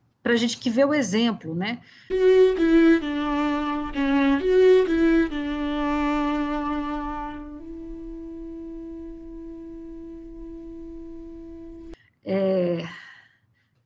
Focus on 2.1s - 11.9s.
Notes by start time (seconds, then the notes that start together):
2.10 F#4
2.57 E4
3.01 D4
3.94 C#4
4.40 F#4
4.86 E4
5.30 D4
7.59 E4